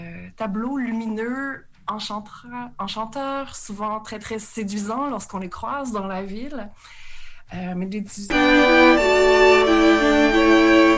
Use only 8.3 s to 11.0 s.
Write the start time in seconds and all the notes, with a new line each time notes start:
8.30 B3 D4 D5 G5
8.67 E4
8.97 A3 F#4 A5
9.66 E4 G5
9.99 D4
10.32 E4 C#5